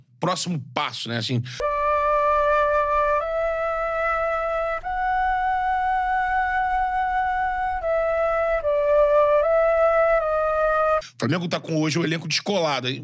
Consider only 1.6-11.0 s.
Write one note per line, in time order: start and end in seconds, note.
1.60 3.20 D5
3.20 4.80 E5
4.83 7.81 F#5
7.81 8.61 E5
8.62 9.42 D5
9.42 10.20 E5
10.20 11.00 D#5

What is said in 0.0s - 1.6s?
próximo passo, né? Assim, o